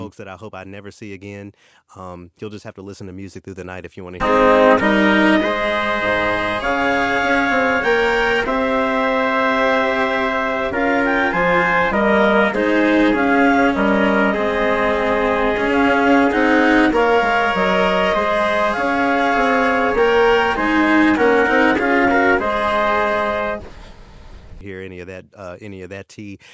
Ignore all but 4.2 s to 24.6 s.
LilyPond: <<
  \new Staff \with { instrumentName = "clarinet" } { \time 4/4 \tempo 4 = 99 gis'4 dis''2. | f''2 g''4 e''4~ | e''2~ e''8. f''8 g''8 gis''16~ | gis''8. dis''4 c''4 f''4 dis''16~ |
dis''2. f''4 | fis''4 f''4 dis''2 | f''2 g''4 gis''4 | fis''4 f''4 dis''2 | }
  \new Staff \with { instrumentName = "trumpet" } { \time 4/4 dis'4 ais'4 c''2 | cis''2. c''4~ | c''2~ c''8. ais'4 c''16~ | c''8. ais'4 gis'2 ais'16~ |
ais'8. gis'2.~ gis'16~ | gis'4 cis''2 c''4 | cis''2. c''4 | ais'4 gis'8 ais'8 c''2 | }
  \new Staff \with { instrumentName = "cello" } { \time 4/4 c'4 dis'4 gis'2~ | gis'2 ais'4 g'4~ | g'2~ g'8. f'4~ f'16~ | f'8. ais4 dis'4 cis'4~ cis'16~ |
cis'8. c'2 cis'4~ cis'16 | dis'4 ais'2 gis'4~ | gis'2 ais'4 dis'4 | cis'8 dis'8 f'8 fis'8 gis'2 | }
  \new Staff \with { instrumentName = "bassoon" } { \time 4/4 gis4 g4 gis4 gis,4 | cis4 cis'8 c'8 ais4 c'4~ | c'2~ c'8. cis'4 f16~ | f8. g4 gis4 cis'4 g16~ |
g8. gis2~ gis16 cis'4 | c'4 ais8 gis8 fis4 gis4 | cis'4 c'4 ais4 gis4 | ais8 c'8 cis'4 gis2 | }
>>